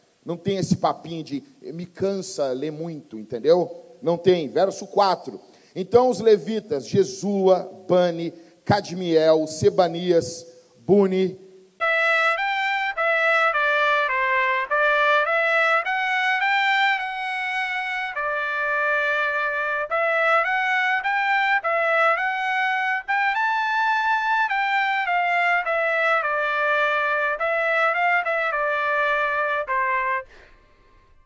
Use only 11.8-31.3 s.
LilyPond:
\new Staff \with { instrumentName = "trumpet" } { \time 4/4 \tempo 4 = 104 e''4 g''4 e''4 d''4 | c''4 d''4 e''4 fis''4 | g''4 fis''2 d''4~ | d''2 e''4 fis''4 |
g''4 e''4 fis''4. g''8 | a''2 g''4 f''4 | e''4 d''2 e''4 | f''8 e''8 d''2 c''4 | }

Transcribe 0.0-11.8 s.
Não tem esse papinho de me cansa ler muito, entendeu? Não tem. Verso 4. Então os levitas, Jesua, Bani, Cadmiel, Sebanias, Buni,